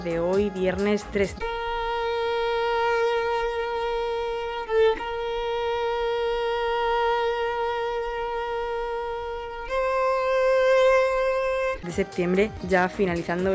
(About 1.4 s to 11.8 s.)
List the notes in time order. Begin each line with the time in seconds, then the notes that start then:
1.40 A#4
4.66 A4
4.98 A#4
9.68 C5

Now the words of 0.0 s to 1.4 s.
de hoy, viernes 3